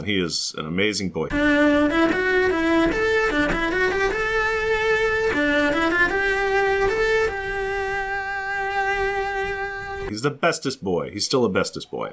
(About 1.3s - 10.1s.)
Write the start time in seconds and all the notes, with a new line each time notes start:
1.31 D4
1.90 E4
2.12 F#4
2.50 E4
2.92 A4
3.30 D4
3.52 E4
3.72 F#4
3.91 G4
4.11 A4
5.33 D4
5.73 E4
5.91 F4
6.09 G4
6.89 A4
7.28 G4